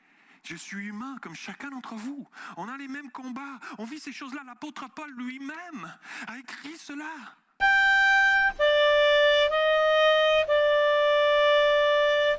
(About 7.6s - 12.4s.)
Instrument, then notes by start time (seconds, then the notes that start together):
clarinet
7.60 G5
8.58 D5
9.50 D#5
10.47 D5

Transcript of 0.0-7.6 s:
Je suis humain comme chacun d'entre vous. On a les mêmes combats. On vit ces choses-là. L'apôtre Paul lui-même a écrit cela.